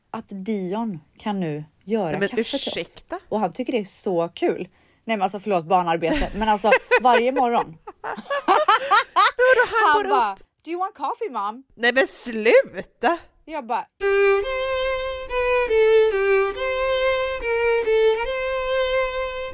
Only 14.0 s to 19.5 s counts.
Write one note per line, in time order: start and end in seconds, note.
14.00 14.42 G4
14.42 15.27 C5
15.29 15.68 B4
15.68 16.11 A4
16.11 16.53 G4
16.55 17.40 C5
17.41 17.83 A#4
17.85 18.16 A4
18.16 18.25 A#4
18.25 19.52 C5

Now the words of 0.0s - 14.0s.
Att Dion kan nu göra Nej, men kaffe till oss. ursäkta? Och han tycker det är så kul. Nej men alltså förlåt barnarbete, men alltså varje morgon. han går bara, do you want coffee mom? Nej men sluta! Jag bara,